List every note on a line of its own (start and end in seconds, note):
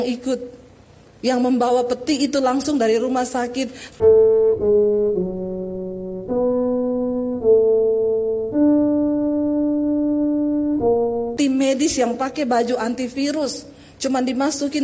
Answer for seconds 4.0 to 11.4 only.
4.00 4.56 A3
4.59 5.14 G#3
5.14 6.27 F#3
6.28 7.40 B3
7.40 8.51 A3
8.51 10.78 D4
10.79 11.36 A#3